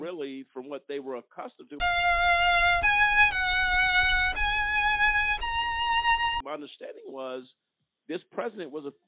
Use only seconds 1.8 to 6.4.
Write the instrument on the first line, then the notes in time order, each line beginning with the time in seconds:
violin
1.80 F5
2.82 G#5
3.31 F#5
4.35 G#5
5.41 A#5